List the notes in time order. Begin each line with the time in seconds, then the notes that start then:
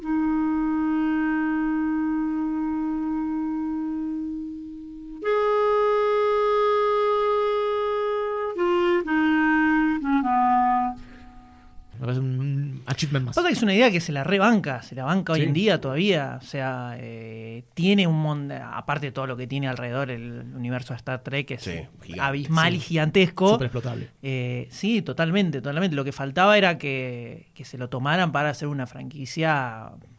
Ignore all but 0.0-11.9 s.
0.00 D#4
5.22 G#4
8.55 F4
9.04 D#4
10.00 C#4
10.22 B3